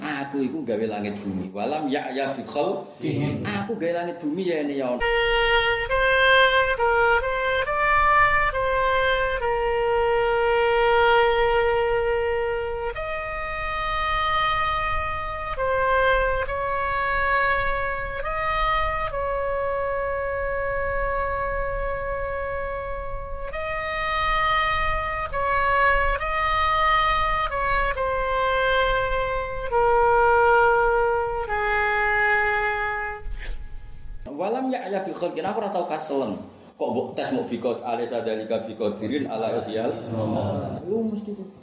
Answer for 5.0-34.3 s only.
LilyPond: \new Staff \with { instrumentName = "oboe" } { \time 4/4 \tempo 4 = 68 ais'4 c''4 ais'8 c''8 d''4 | c''4 ais'2.~ | ais'4 dis''2. | c''4 cis''2 dis''4 |
cis''1~ | cis''4 dis''2 cis''4 | dis''4. cis''8 c''2 | ais'2 gis'2 | }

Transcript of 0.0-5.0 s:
Aku iku gawe langit bumi. Walam ya ya bi Aku gawe langit bumi ya ini ya.